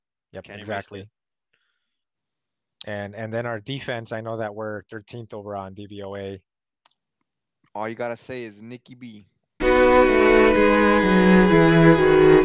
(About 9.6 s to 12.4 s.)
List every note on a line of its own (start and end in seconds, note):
9.60 10.07 B3
9.60 11.48 D#4
9.60 10.54 F#4
9.60 12.44 B4
10.07 10.54 A3
10.54 11.02 G#3
10.54 12.44 G#4
11.02 11.50 F#3
11.48 11.97 E3
11.48 11.96 E4
11.96 12.44 D#3
11.96 12.44 F#4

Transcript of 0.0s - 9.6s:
Yep, Can't exactly. And and then our defense, I know that we're 13th overall on DVOA. All you gotta say is Nikki B.